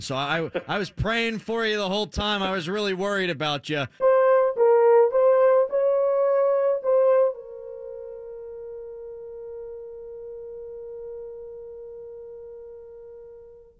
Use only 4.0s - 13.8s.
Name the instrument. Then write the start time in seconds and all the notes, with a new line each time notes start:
horn
4.00 C5
4.56 A#4
5.11 C5
5.69 C#5
6.82 C5
7.34 A#4